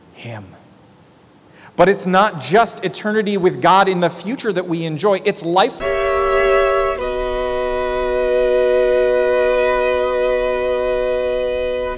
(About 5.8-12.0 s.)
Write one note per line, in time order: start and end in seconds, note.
5.80 7.00 A#3
5.80 6.96 G4
5.80 6.97 C#5
5.80 6.98 E5
6.96 11.98 B3
6.96 11.96 F#4
6.96 11.97 B4
6.96 11.98 D#5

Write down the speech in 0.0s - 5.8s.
him. But it's not just eternity with God in the future that we enjoy, it's life